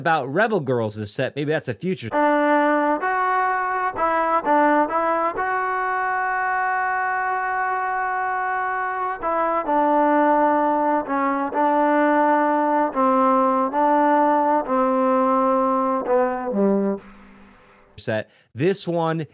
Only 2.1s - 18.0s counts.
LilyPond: \new Staff \with { instrumentName = "trombone" } { \time 4/4 \tempo 4 = 129 d'2 fis'2 | e'4 d'4 e'4 fis'4~ | fis'1~ | fis'2.~ fis'16 e'8.~ |
e'16 d'2. cis'8.~ | cis'16 d'2. c'8.~ | c'4 d'2 c'4~ | c'2 b4 g4 | }